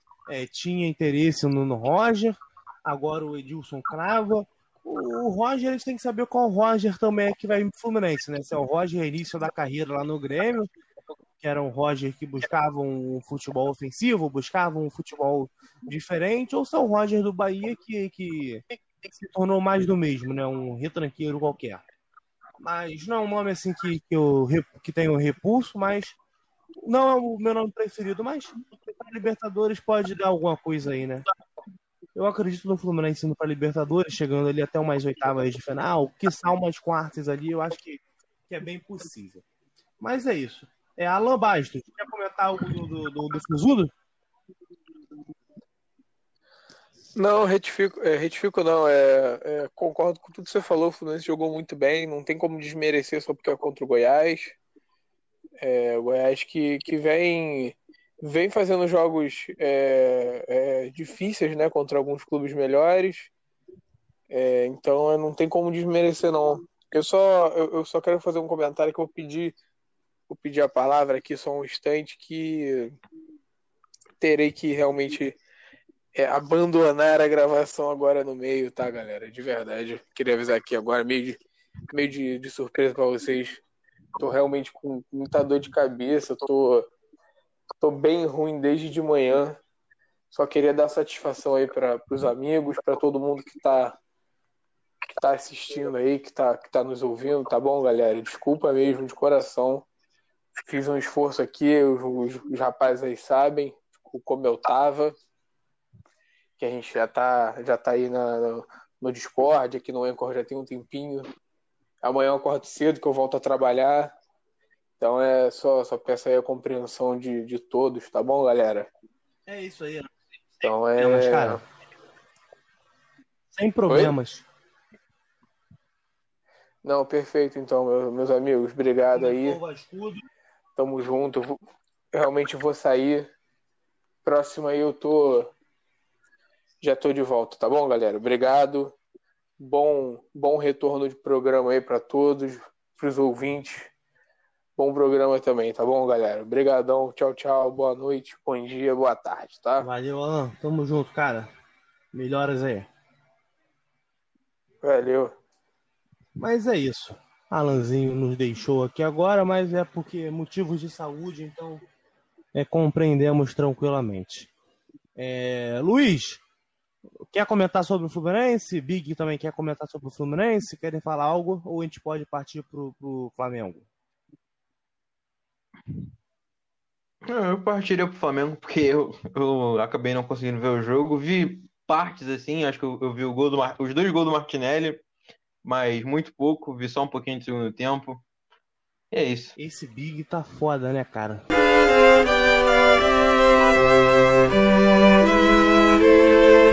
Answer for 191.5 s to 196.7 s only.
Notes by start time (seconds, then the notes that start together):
191.50 D4 G#4 B4 F5
191.87 C4 C5
192.23 B3 G4 D5 G5
192.66 F5
193.00 C4 E5
193.37 C5
193.59 B4
193.72 C3 C5
194.49 G3 B4 D5
195.21 G#3 E4 E5
195.99 A3 A4 C5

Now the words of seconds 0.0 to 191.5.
é, tinha interesse no, no Roger, agora o Edilson crava. O, o Roger, gente tem que saber qual Roger também é que vai pro Fluminense, né? Se é o Roger início da carreira lá no Grêmio, que era um Roger que buscava um futebol ofensivo, buscava um futebol diferente, ou se é o Roger do Bahia que, que se tornou mais do mesmo, né? Um retranqueiro qualquer. Mas não é um nome assim que, que, eu, que tenho repulso, mas não é o meu nome preferido, mas para Libertadores pode dar alguma coisa aí, né? Eu acredito no Fluminense indo para Libertadores, chegando ali até umas oitavas de final, que são umas quartas ali, eu acho que, que é bem possível. Mas é isso. É Alan Bastos, quer comentar algo do, do, do, do? Não, retifico, é, retifico não. É, é, concordo com tudo que você falou. O Fluminense jogou muito bem. Não tem como desmerecer só porque é contra o Goiás. É, o Goiás que, que vem, vem fazendo jogos é, é, difíceis né, contra alguns clubes melhores. É, então não tem como desmerecer, não. Eu só, eu, eu só quero fazer um comentário que eu vou pedir, vou pedir a palavra aqui só um instante que terei que realmente é, abandonar a gravação agora no meio, tá, galera? De verdade. Queria avisar aqui agora, meio de, meio de, de surpresa pra vocês. Tô realmente com muita dor de cabeça, tô, tô bem ruim desde de manhã. Só queria dar satisfação aí para os amigos, para todo mundo que tá, que tá assistindo aí, que tá, que tá nos ouvindo, tá bom, galera? Desculpa mesmo, de coração. Fiz um esforço aqui, os, os, os rapazes aí sabem como eu tava que a gente já tá, já tá aí na, no, Discord, aqui no Anchor já tem um tempinho. Amanhã eu acordo cedo que eu volto a trabalhar. Então é só, só peço aí a compreensão de, de todos, tá bom, galera? É isso aí. Então é. Problemas, cara. Sem problemas. Não, perfeito então, meus, meus amigos. Obrigado aí. Tamo junto. Eu realmente vou sair. Próximo aí eu tô. Já tô de volta, tá bom, galera? Obrigado. Bom, bom retorno de programa aí para todos, pros ouvintes. Bom programa também, tá bom, galera? Obrigadão. Tchau, tchau. Boa noite, bom dia, boa tarde, tá? Valeu, Alan. Tamo junto, cara. Melhoras aí. Valeu. Mas é isso. Alanzinho nos deixou aqui agora, mas é porque motivos de saúde, então é, compreendemos tranquilamente. É, Luiz, quer comentar sobre o Fluminense? Big também quer comentar sobre o Fluminense? Querem falar algo? Ou a gente pode partir para o Flamengo? Eu partiria pro Flamengo porque eu, eu acabei não conseguindo ver o jogo. Vi partes assim, acho que eu, eu vi o gol do Mar... os dois gols do Martinelli, mas muito pouco, vi só um pouquinho de segundo tempo. E é isso. Esse Big tá foda, né, cara?